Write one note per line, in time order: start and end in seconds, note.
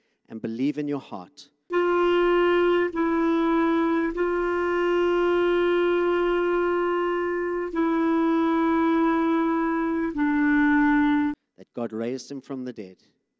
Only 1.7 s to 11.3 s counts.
1.70 2.90 F4
2.93 4.13 E4
4.14 7.72 F4
7.72 10.12 E4
10.14 11.34 D4